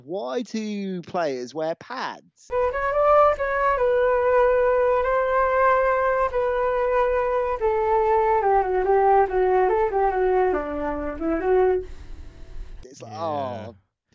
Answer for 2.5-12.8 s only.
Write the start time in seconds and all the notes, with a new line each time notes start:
2.50 B4
2.72 C#5
2.92 D5
3.38 C#5
3.77 B4
5.03 C5
6.31 B4
7.60 A4
8.42 G4
8.62 F#4
8.84 G4
9.28 F#4
9.69 A4
9.91 G4
10.11 F#4
10.53 D4
11.19 E4
11.40 F#4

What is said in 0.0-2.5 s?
Why do players wear pads?